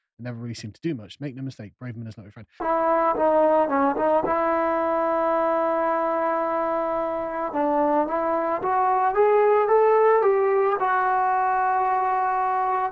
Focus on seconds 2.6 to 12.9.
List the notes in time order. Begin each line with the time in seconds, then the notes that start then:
2.60 E4
3.16 D#4
3.68 C#4
3.96 D#4
4.25 E4
7.52 D4
8.06 E4
8.61 F#4
9.14 G#4
9.68 A4
10.22 G4
10.79 F#4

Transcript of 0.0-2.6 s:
and never really seemed to do much. Make no mistake, Braverman is not your friend.